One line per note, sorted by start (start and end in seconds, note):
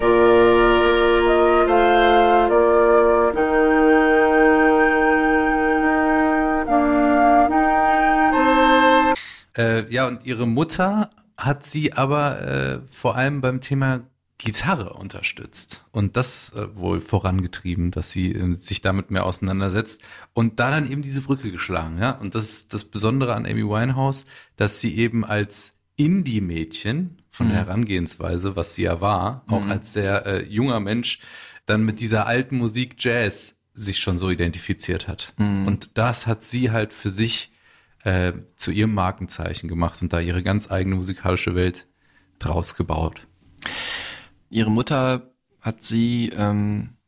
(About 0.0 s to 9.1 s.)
0.00 0.82 A#2
0.00 3.32 F4
0.00 1.64 A#4
0.00 1.23 D5
0.82 1.66 A#3
1.26 1.67 D#5
1.66 2.49 A3
1.66 2.50 C5
1.66 2.49 F5
2.49 3.32 A#3
2.49 8.31 A#4
2.49 3.32 D5
3.32 5.81 D#3
3.32 6.66 D#4
3.32 6.66 G5
5.81 6.64 D#4
6.66 7.48 A#3
6.66 7.48 D4
6.66 7.49 F5
7.48 8.32 D#4
7.48 9.15 D#4
7.48 8.32 G5
8.31 9.15 C4
8.31 9.15 C5
8.31 9.15 A5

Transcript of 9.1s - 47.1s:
Äh, ja, und ihre Mutter hat sie aber äh, vor allem beim Thema Gitarre unterstützt und das äh, wohl vorangetrieben, dass sie äh, sich damit mehr auseinandersetzt und da dann eben diese Brücke geschlagen, ja. Und das ist das Besondere an Amy Winehouse, dass sie eben als Indie-Mädchen von der Herangehensweise, was sie ja war, auch als sehr äh, junger Mensch, dann mit dieser alten Musik Jazz sich schon so identifiziert hat. Und das hat sie halt für sich äh, zu ihrem Markenzeichen gemacht und da ihre ganz eigene musikalische Welt draus gebaut. Ihre Mutter hat sie, ähm,